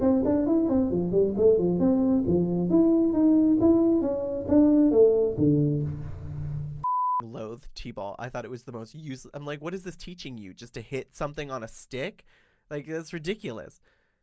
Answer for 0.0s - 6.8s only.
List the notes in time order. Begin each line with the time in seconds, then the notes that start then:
0.00 C4
0.25 D4
0.46 E4
0.68 C4
0.91 F3
1.11 G3
1.36 A3
1.58 F3
1.79 C4
2.27 F3
2.69 E4
3.13 D#4
3.60 E4
4.01 C#4
4.48 D4
4.91 A3
5.38 D3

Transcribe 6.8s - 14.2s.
loathe T-ball. I thought it was the most useless. I'm like, what is this teaching you? Just to hit something on a stick? Like that's ridiculous.